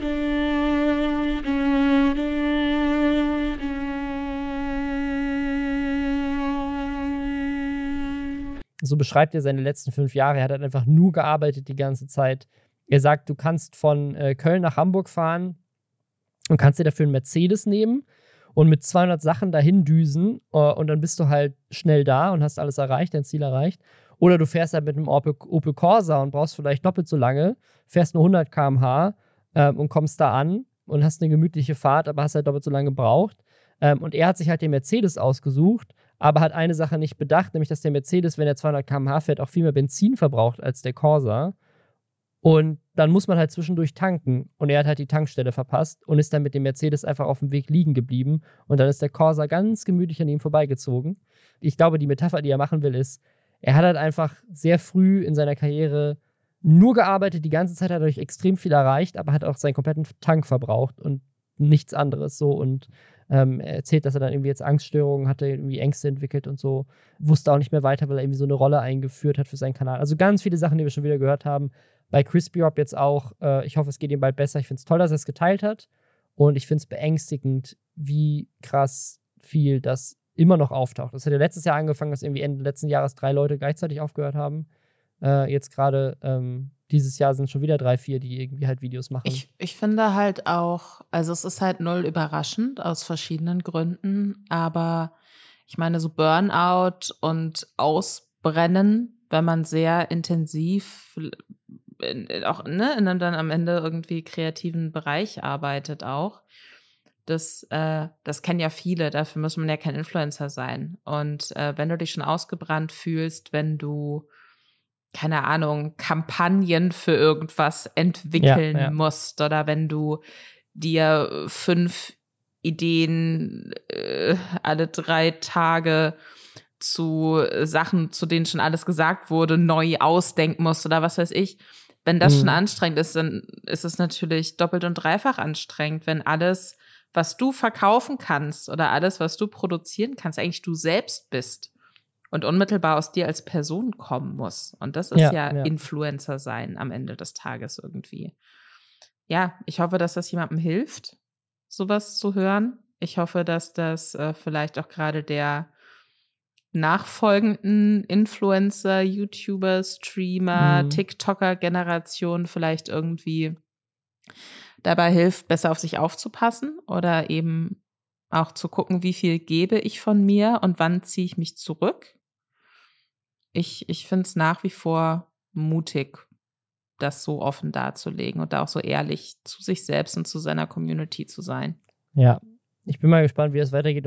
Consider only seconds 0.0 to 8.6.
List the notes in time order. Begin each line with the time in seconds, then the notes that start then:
0.00 D4
1.44 C#4
2.15 D4
3.59 C#4